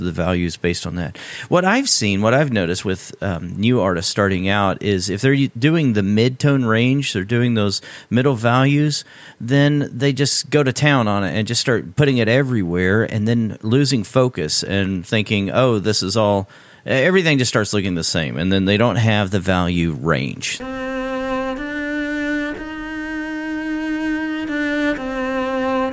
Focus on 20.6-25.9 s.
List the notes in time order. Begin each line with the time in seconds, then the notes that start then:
20.60 C4
21.57 D4
22.57 D#4
24.48 D4
24.96 C4